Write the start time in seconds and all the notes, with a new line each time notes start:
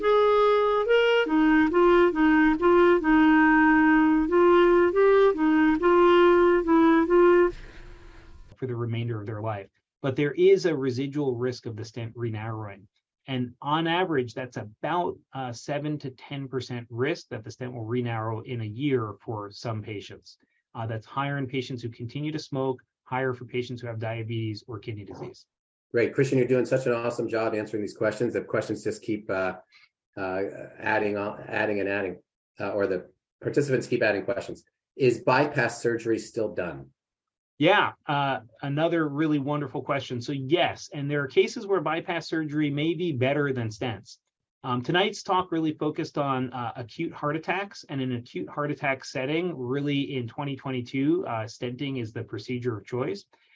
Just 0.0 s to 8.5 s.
0.00 G#4
0.86 A#4
1.26 D#4
1.70 F4
2.12 D#4
2.59 F4
3.00 D#4
4.28 F4
4.92 G4
5.34 D#4
5.80 F4
6.63 E4
7.06 F4